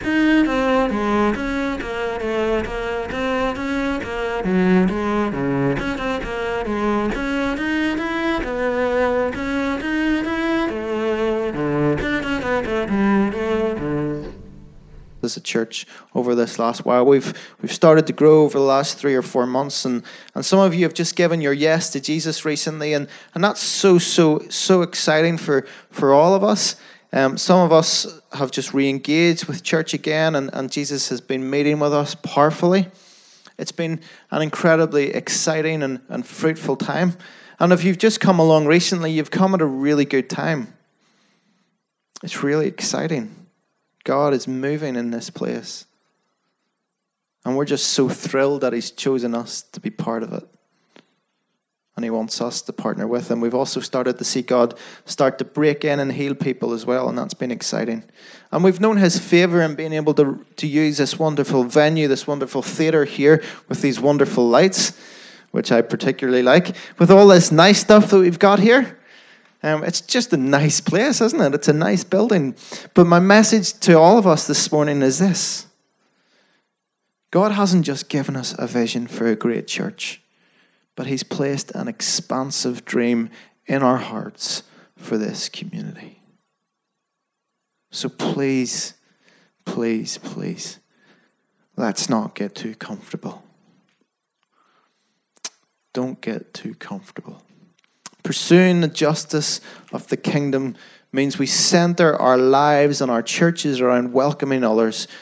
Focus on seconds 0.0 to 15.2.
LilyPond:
\new Staff \with { instrumentName = "cello" } { \time 4/4 \tempo 4 = 135 dis'4 c'4 gis4 cis'4 | ais4 a4 ais4 c'4 | cis'4 ais4 fis4 gis4 | cis4 cis'8 c'8 ais4 gis4 |
cis'4 dis'4 e'4 b4~ | b4 cis'4 dis'4 e'4 | a2 d4 d'8 cis'8 | b8 a8 g4 a4 d4 | }